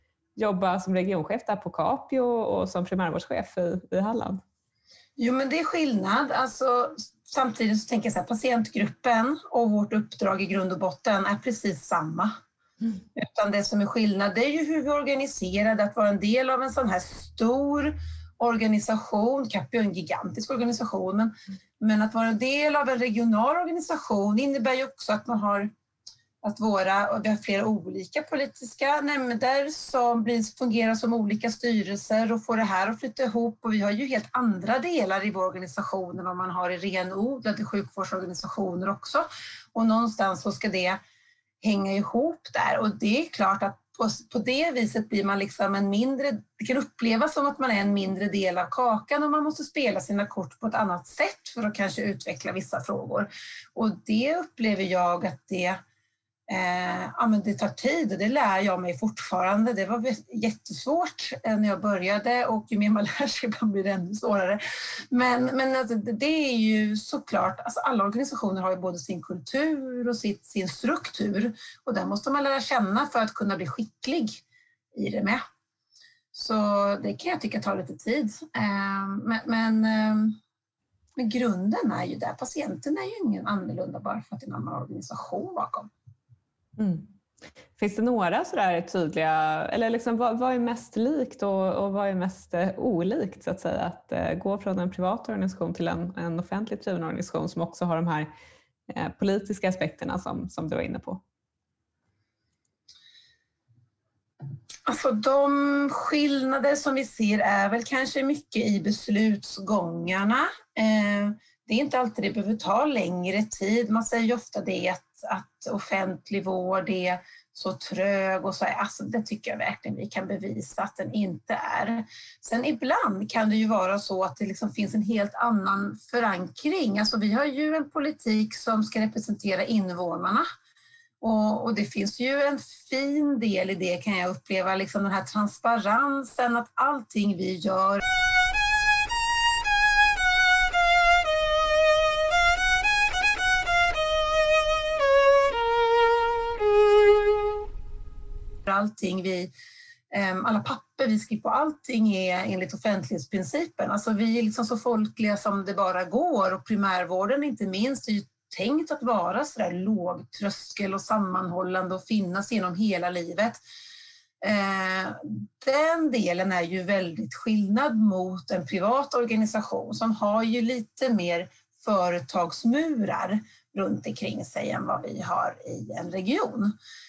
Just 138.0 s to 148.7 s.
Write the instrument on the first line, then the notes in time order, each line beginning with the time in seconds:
violin
138.00 F#5
138.53 G#5
139.09 A#5
139.64 G#5
140.16 F#5
140.72 F5
141.24 D#5
142.31 F5
142.57 F#5
142.83 G#5
143.13 F#5
143.22 G#5
143.37 F#5
143.66 F5
143.94 D#5
144.99 C#5
145.51 A#4
146.57 G#4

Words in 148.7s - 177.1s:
allting vi, Ehm, alla papper vi skriver på, allting är enligt offentlighetsprincipen. Alltså vi är liksom så folkliga som det bara går och primärvården inte minst är ju tänkt att vara så där lågtröskel och sammanhållande och finnas genom hela livet. Ehm, den delen är ju väldigt skillnad mot en privat organisation som har ju lite mer företagsmurar runt omkring sig än vad vi har i en region.